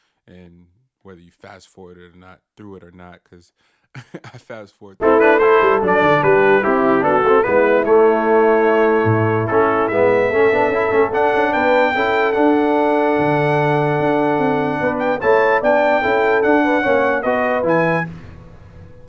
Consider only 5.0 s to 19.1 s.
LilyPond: <<
  \new Staff \with { instrumentName = "trumpet" } { \time 4/4 \tempo 4 = 147 a'8 b'8 c''4 d''4 b'4 | g'4 a'4 b'4 cis''4~ | cis''2. a'4 | e''2. fis''4 |
g''2 fis''2~ | fis''1~ | fis''8 g''8 a''4 g''2 | fis''2 dis''4 gis''4 | }
  \new Staff \with { instrumentName = "horn" } { \time 4/4 e'4 a'2 g'4 | e'4 fis'4 e'2~ | e'1~ | e'4 a'2. |
b'4 a'2.~ | a'1 | b'4 cis''4 d''4 a'4~ | a'8 b'8 cis''4 b'2 | }
  \new Staff \with { instrumentName = "trombone" } { \time 4/4 c'8 d'8 e'4 d'2 | e'4 d'8 c'8 b4 a4~ | a2. cis'4 | b4 cis'8 d'8 e'8 cis'8 d'4~ |
d'4 e'4 d'2~ | d'1~ | d'4 e'4 d'4 e'4 | d'4 cis'4 fis'4 e'4 | }
  \new Staff \with { instrumentName = "tuba" } { \time 4/4 a4. g8 fis8 d8 g4 | c'4 b8 a8 gis4 a4~ | a2 a,4 a4 | gis4 a8 b8 cis'8 a8 d'8 cis'8 |
b4 cis'4 d'2 | d2 d'4 c'4 | b4 a4 b4 cis'4 | d'4 ais4 b4 e4 | }
>>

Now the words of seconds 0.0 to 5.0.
and whether you fast forward it or not, through it or not, because I fast forward